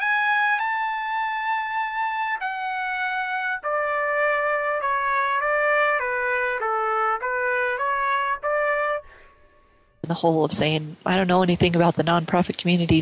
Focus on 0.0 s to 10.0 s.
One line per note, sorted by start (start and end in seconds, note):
0.00 0.59 G#5
0.59 2.39 A5
2.40 3.60 F#5
3.63 4.81 D5
4.81 5.40 C#5
5.40 5.99 D5
5.99 6.59 B4
6.60 7.20 A4
7.21 7.78 B4
7.78 8.38 C#5
8.42 9.02 D5